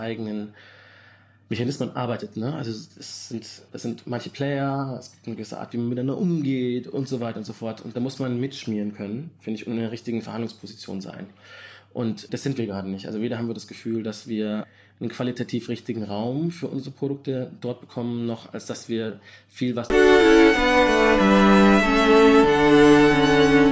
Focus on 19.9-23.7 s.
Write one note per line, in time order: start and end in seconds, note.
19.90 20.22 D4
19.90 20.21 F#4
19.90 20.55 A4
19.90 21.19 F#5
20.21 20.54 C#4
20.21 20.52 E4
20.54 20.86 B3
20.54 21.83 D4
20.54 21.81 B4
20.86 21.18 A3
21.19 21.80 G3
21.19 22.46 E5
21.80 22.43 A3
21.80 22.45 C#4
21.80 23.71 A4
22.43 23.70 D3
22.43 23.09 D4
22.43 23.71 F#5
23.11 23.71 C#4